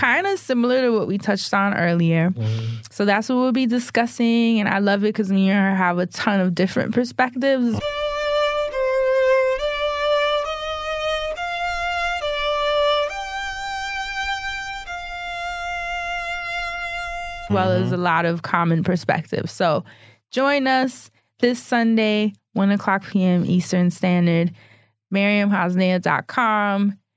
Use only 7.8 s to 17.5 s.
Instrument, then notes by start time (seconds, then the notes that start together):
violin
7.80 D5
8.72 C5
9.58 D5
10.44 D#5
11.36 F5
12.21 D5
13.09 G5
14.86 F5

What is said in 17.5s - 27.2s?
well as mm-hmm. a lot of common perspectives. So join us this Sunday, 1 o'clock p.m. Eastern Standard, maryamhasnaa.com.